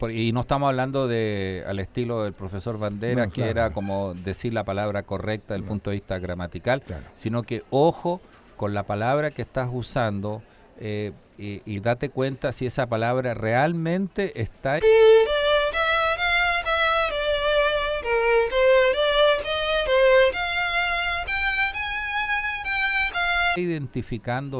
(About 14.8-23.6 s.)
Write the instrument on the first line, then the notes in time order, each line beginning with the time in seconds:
violin
14.81 A4
15.26 D5
15.72 E5
16.17 F5
16.65 E5
17.10 D5
18.02 A#4
18.50 C5
18.93 D5
19.44 D#5
19.86 C5
20.33 F5
21.27 G5
21.73 G#5
22.64 G5
23.13 F5